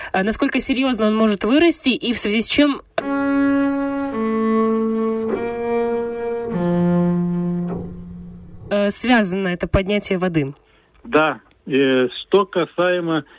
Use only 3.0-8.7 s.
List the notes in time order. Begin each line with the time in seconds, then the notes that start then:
3.00 C#4
4.12 A3
5.34 A#3
6.52 F3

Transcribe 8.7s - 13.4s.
связано это поднятие воды? Да, что касаемо